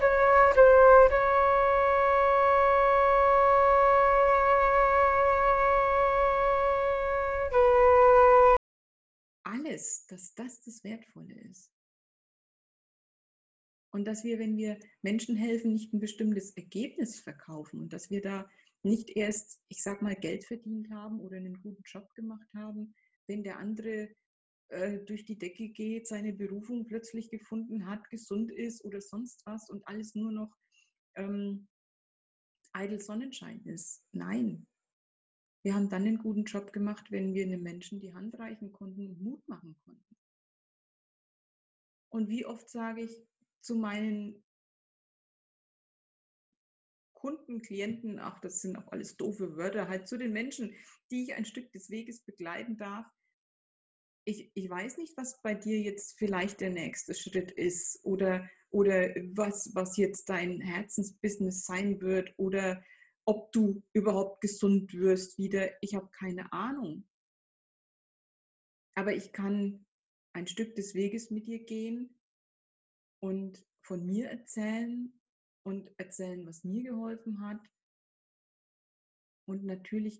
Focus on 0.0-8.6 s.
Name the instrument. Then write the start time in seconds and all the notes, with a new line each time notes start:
flute
0.00 C#5
0.56 C5
1.10 C#5
7.51 B4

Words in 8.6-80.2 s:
alles, dass das das Wertvolle ist. Und dass wir, wenn wir Menschen helfen, nicht ein bestimmtes Ergebnis verkaufen und dass wir da nicht erst, ich sag mal, Geld verdient haben oder einen guten Job gemacht haben, wenn der andere äh, durch die Decke geht, seine Berufung plötzlich gefunden hat, gesund ist oder sonst was und alles nur noch ähm, eitel Sonnenschein ist. Nein. Wir haben dann einen guten Job gemacht, wenn wir einem Menschen die Hand reichen konnten und Mut machen konnten. Und wie oft sage ich zu meinen Kunden, Klienten, ach, das sind auch alles doofe Wörter, halt zu den Menschen, die ich ein Stück des Weges begleiten darf. Ich, ich weiß nicht, was bei dir jetzt vielleicht der nächste Schritt ist oder, oder was, was jetzt dein Herzensbusiness sein wird oder ob du überhaupt gesund wirst wieder. Ich habe keine Ahnung. Aber ich kann ein Stück des Weges mit dir gehen und von mir erzählen und erzählen, was mir geholfen hat. Und natürlich